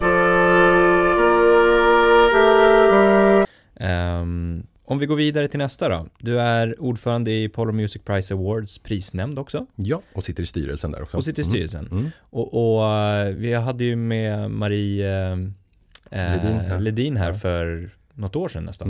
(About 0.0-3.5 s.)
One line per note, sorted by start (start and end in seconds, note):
0.00 1.16 F3
0.00 2.31 F4
0.00 1.16 A4
0.00 2.30 D5
1.16 2.31 A#3
1.16 3.45 A#4
2.31 2.89 A3
2.31 3.45 G4
2.31 3.45 E5
2.89 3.45 G3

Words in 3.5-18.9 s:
Ehm, om vi går vidare till nästa då. Du är ordförande i Polar Music Prize Awards prisnämnd också Ja, och sitter i styrelsen där också. och sitter i styrelsen. Mm. Mm. Och, och eh, vi hade ju med Marie eh, Ledin, ja. Ledin här Ja. för något år sedan nästan.